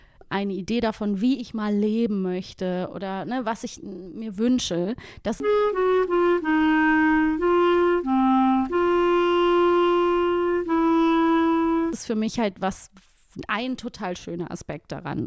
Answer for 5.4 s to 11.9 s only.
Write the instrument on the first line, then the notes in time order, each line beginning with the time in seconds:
clarinet
5.40 G#4
5.72 F#4
6.07 F4
6.41 D#4
7.38 F4
8.02 C4
8.69 F4
10.65 E4